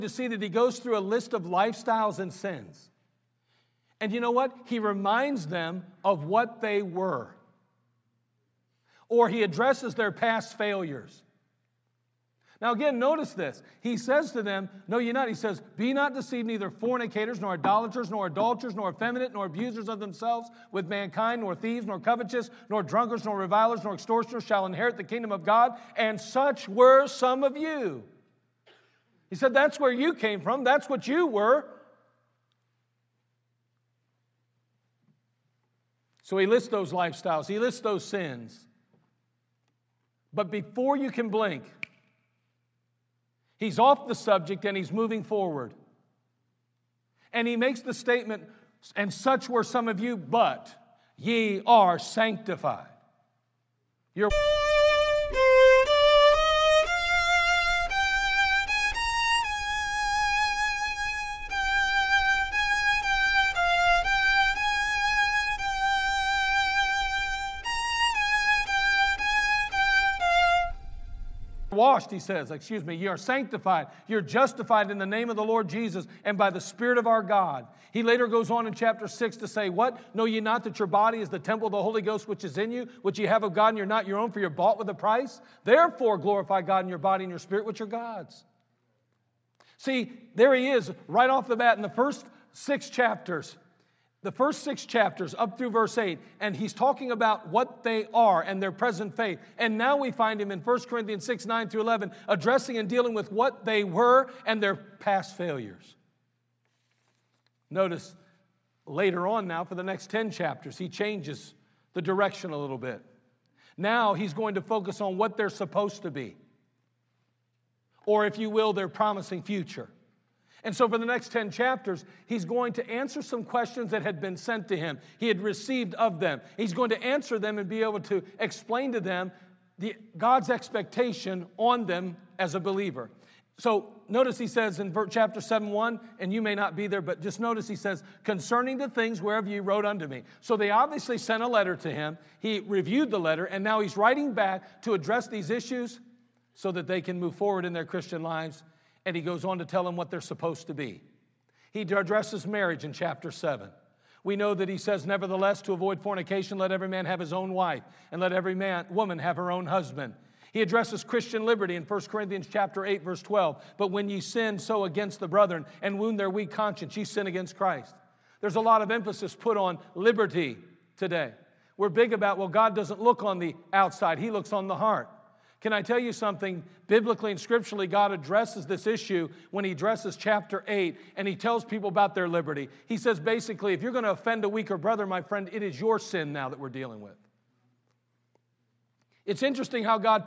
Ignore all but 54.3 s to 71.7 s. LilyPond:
\new Staff \with { instrumentName = "violin" } { \time 4/4 \tempo 4 = 117 d''2 c''4 d''4 | dis''4 f''2 g''4~ | g''8 gis''8 ais''4 gis''2~ | gis''2 g''2 |
gis''4 g''4 f''4 g''4 | gis''2 g''2~ | g''2 ais''4 gis''4 | g''4 gis''4 g''4 f''4 | }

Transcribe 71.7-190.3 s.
washed, he says, excuse me, you're sanctified, you're justified in the name of the Lord Jesus and by the Spirit of our God. He later goes on in chapter 6 to say, What? Know ye not that your body is the temple of the Holy Ghost which is in you, which ye have of God, and you're not your own, for you're bought with a price? Therefore, glorify God in your body and your spirit, which are God's. See, there he is, right off the bat in the first six chapters the first six chapters up through verse 8, and he's talking about what they are and their present faith. And now we find him in 1 Corinthians 6 9 through 11, addressing and dealing with what they were and their past failures. Notice later on now, for the next 10 chapters, he changes the direction a little bit. Now he's going to focus on what they're supposed to be, or if you will, their promising future. And so, for the next 10 chapters, he's going to answer some questions that had been sent to him. He had received of them. He's going to answer them and be able to explain to them the, God's expectation on them as a believer. So, notice he says in verse chapter 7 1, and you may not be there, but just notice he says, concerning the things wherever you wrote unto me. So, they obviously sent a letter to him. He reviewed the letter, and now he's writing back to address these issues so that they can move forward in their Christian lives and he goes on to tell them what they're supposed to be. He addresses marriage in chapter 7. We know that he says, Nevertheless, to avoid fornication, let every man have his own wife, and let every man, woman have her own husband. He addresses Christian liberty in 1 Corinthians chapter 8, verse 12. But when ye sin so against the brethren and wound their weak conscience, ye sin against Christ. There's a lot of emphasis put on liberty today. We're big about, well, God doesn't look on the outside, He looks on the heart. Can I tell you something? Biblically and scripturally, God addresses this issue when He addresses chapter 8 and He tells people about their liberty. He says basically, if you're going to offend a weaker brother, my friend, it is your sin now that we're dealing with. It's interesting how God